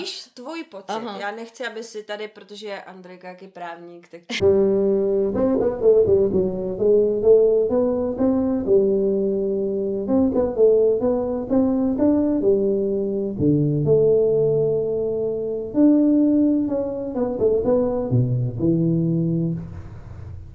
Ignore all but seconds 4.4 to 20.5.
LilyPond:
\new Staff \with { instrumentName = "tuba" } { \time 4/4 \tempo 4 = 127 g2 c'8 b8 a8 g8 | fis4 gis4 a4 b4 | c'4 g2. | c'8 b8 a4 b4 c'4 |
d'4 g2 d4 | a1 | d'2 cis'4 b8 a8 | b4 b,4 e2 | }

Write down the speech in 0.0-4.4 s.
Je spíš tvůj pocit. Aha. Aha. Já nechci, aby si tady, protože Andrejka jak je právník, tak